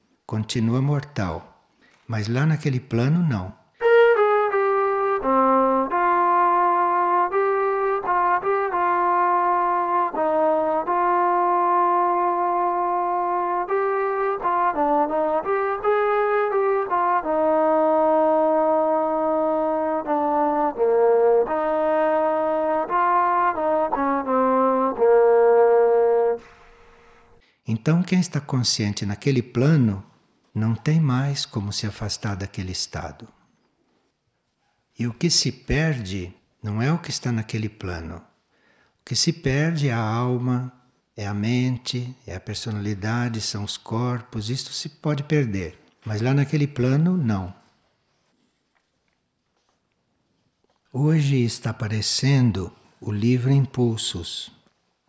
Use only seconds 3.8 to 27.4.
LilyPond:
\new Staff \with { instrumentName = "trombone" } { \time 4/4 \tempo 4 = 85 ais'8 gis'8 g'4 c'4 f'4~ | f'4 g'4 f'8 g'8 f'4~ | f'4 dis'4 f'2~ | f'2 g'4 f'8 d'8 |
dis'8 g'8 gis'4 g'8 f'8 dis'4~ | dis'2. d'4 | ais4 dis'2 f'4 | dis'8 cis'8 c'4 ais2 | }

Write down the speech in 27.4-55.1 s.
Então, quem está consciente naquele plano não tem mais como se afastar daquele estado. E o que se perde não é o que está naquele plano. O que se perde é a alma, é a mente, é a personalidade, são os corpos, isto se pode perder. Mas lá naquele plano, não. Hoje está aparecendo o livro Impulsos,